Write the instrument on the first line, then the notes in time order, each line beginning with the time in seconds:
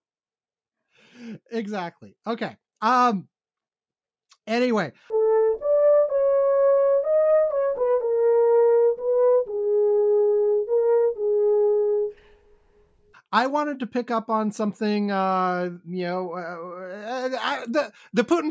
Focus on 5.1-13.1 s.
horn
5.10 A4
5.61 D5
6.09 C#5
7.03 D#5
7.51 C#5
7.77 B4
8.00 A#4
8.97 B4
9.46 G#4
10.67 A#4
11.15 G#4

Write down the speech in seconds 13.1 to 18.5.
I wanted to pick up on something uh you know uh, uh, the the Putin